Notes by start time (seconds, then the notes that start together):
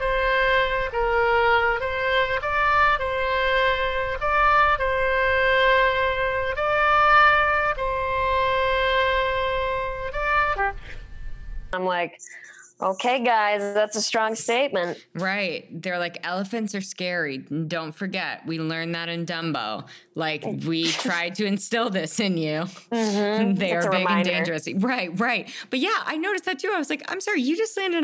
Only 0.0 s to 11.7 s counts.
0.00 C5
0.92 A#4
1.80 C5
2.41 D5
2.99 C5
4.20 D5
4.78 C5
6.56 D5
7.77 C5
10.12 D5
10.56 G4